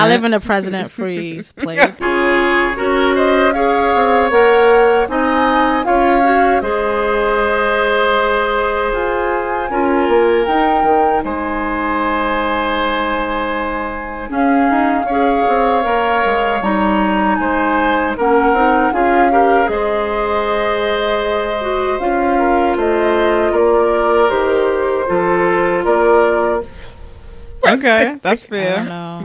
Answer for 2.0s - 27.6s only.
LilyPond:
<<
  \new Staff \with { instrumentName = "flute" } { \time 4/4 \tempo 4 = 78 cis''4. dis''8 f''4 fis''4 | gis''4 f''4 dis''2~ | dis''4 gis''2 g''4 | gis''1 |
f''2. ais''4 | gis''4 fis''4 f''4 dis''4~ | dis''2 f''4 dis''4 | d''4 c''2 d''4 | }
  \new Staff \with { instrumentName = "oboe" } { \time 4/4 gis'4 ais'8 c''8 cis''2 | dis''4 cis''4 c''2~ | c''2 ais'2 | c''1 |
gis'4 cis''2. | c''4 ais'4 gis'8 ais'8 c''4~ | c''2~ c''8 ais'8 c''4 | ais'2 a'4 ais'4 | }
  \new Staff \with { instrumentName = "clarinet" } { \time 4/4 f'4 fis'4 gis'4 ais'4 | dis'4 f'8 fis'8 gis'2~ | gis'2 f'4 dis'4~ | dis'1 |
cis'4 gis'4 ais'4 dis'4~ | dis'4 cis'8 dis'8 f'8 g'8 gis'4~ | gis'4. fis'8 f'2~ | f'4 g'4 f'2 | }
  \new Staff \with { instrumentName = "bassoon" } { \time 4/4 cis4 cis'4. c'8 ais4 | c'4 cis'4 gis2~ | gis4 f'4 cis'8 ais8 dis'8 dis8 | gis1 |
cis'8 dis'8 cis'8 c'8 ais8 gis8 g4 | gis4 ais8 c'8 cis'4 gis4~ | gis2 cis'4 a4 | ais4 dis4 f4 ais4 | }
>>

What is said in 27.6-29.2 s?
Okay, that's I fair. don't know.